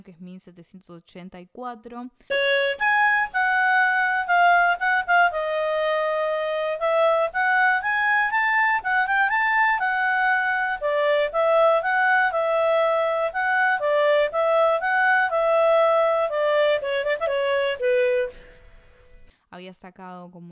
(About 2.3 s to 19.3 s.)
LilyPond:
\new Staff \with { instrumentName = "clarinet" } { \time 4/4 \tempo 4 = 120 cis''4 gis''4 fis''2 | f''4 fis''8 f''8 dis''2~ | dis''4 e''4 fis''4 gis''4 | a''4 fis''8 g''8 a''4 fis''4~ |
fis''4 d''4 e''4 fis''4 | e''2 fis''4 d''4 | e''4 fis''4 e''2 | d''4 cis''8 d''16 e''16 cis''4 b'4 | }